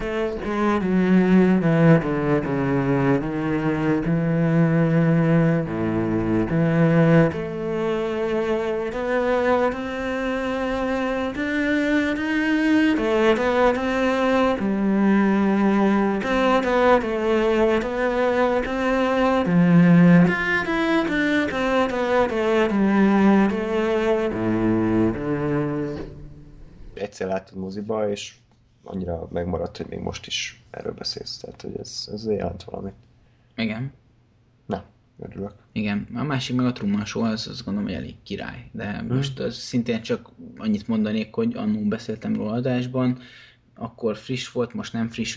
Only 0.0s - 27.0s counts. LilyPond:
\new Staff \with { instrumentName = "cello" } { \time 4/4 \tempo 4 = 74 a8 gis8 fis4 e8 d8 cis4 | dis4 e2 a,4 | e4 a2 b4 | c'2 d'4 dis'4 |
a8 b8 c'4 g2 | c'8 b8 a4 b4 c'4 | f4 f'8 e'8 d'8 c'8 b8 a8 | g4 a4 a,4 d4 | }